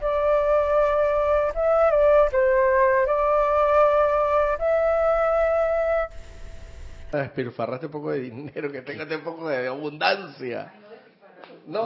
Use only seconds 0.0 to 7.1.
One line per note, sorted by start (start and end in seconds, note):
0.00 1.52 D5
1.54 1.90 E5
1.90 2.28 D5
2.32 3.06 C5
3.06 4.57 D5
4.58 6.10 E5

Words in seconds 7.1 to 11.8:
a despilfarrar este poco de dinero, que tenga este poco de abundancia. No,